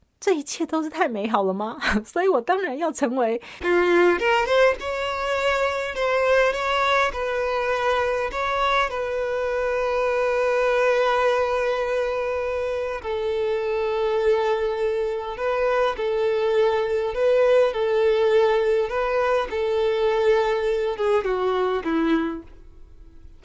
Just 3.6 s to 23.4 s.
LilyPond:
\new Staff \with { instrumentName = "violin" } { \time 4/4 \tempo 4 = 102 f'4 ais'8 c''8 cis''2 | c''4 cis''4 b'2 | cis''4 b'2.~ | b'1 |
a'1 | b'4 a'2 b'4 | a'2 b'4 a'4~ | a'4. gis'8 fis'4 e'4 | }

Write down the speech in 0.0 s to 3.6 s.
这一切都是太美好了吗？所以我当然要成为